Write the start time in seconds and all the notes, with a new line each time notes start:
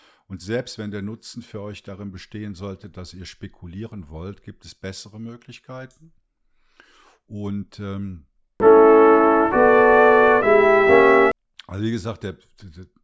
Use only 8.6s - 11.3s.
8.60 A3 C#4 E4 A4
9.51 B3 F#4 A4 D5
10.41 G#3 E4 G4 E5
10.88 A#3 C#4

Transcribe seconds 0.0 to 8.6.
Und selbst wenn der Nutzen für euch darin bestehen sollte, dass ihr spekulieren wollt, gibt es bessere Möglichkeiten. Und ähm,